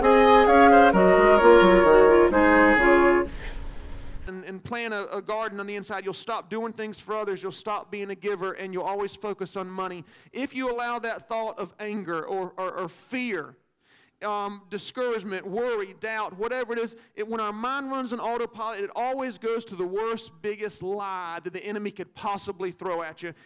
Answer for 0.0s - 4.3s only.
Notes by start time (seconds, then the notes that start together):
0.00 C4 G#4 D#5 G#5
0.46 C#4 C#5 F5
0.71 C5
0.92 F#3 F#4 A#4 D#5
1.17 G#3
1.37 A#3 F4 C#5
1.60 F#3
1.83 D#3 F#4
2.08 F4
2.30 G#3 D#4 G#4 C5
2.75 C#3 F4 C#5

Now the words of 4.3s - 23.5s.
and, and plant a, a garden on the inside, you'll stop doing things for others, you'll stop being a giver, and you'll always focus on money. If you allow that thought of anger or, or, or fear, um, discouragement, worry, doubt, whatever it is, it, when our mind runs on autopilot, it always goes to the worst, biggest lie that the enemy could possibly throw at you,